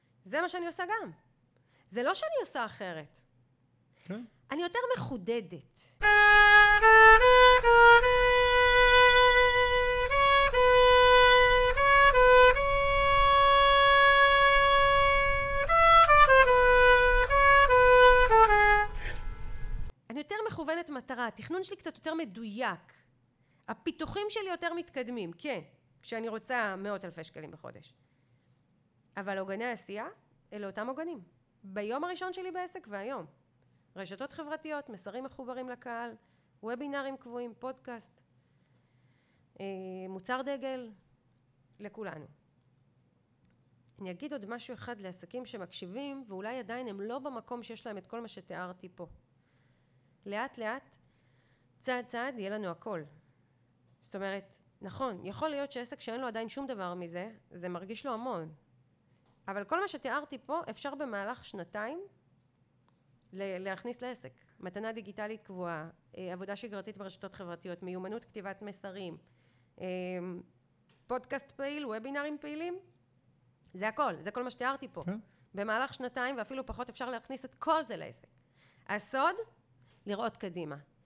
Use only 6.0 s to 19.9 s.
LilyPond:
\new Staff \with { instrumentName = "oboe" } { \time 4/4 \tempo 4 = 149 gis'2 a'4 b'4 | ais'4 b'2.~ | b'2~ b'16 cis''4 b'8.~ | b'2~ b'16 cis''4 b'8.~ |
b'16 cis''2.~ cis''8.~ | cis''1 | e''4 d''8 c''8 b'2 | cis''4 b'4. a'8 gis'4 | }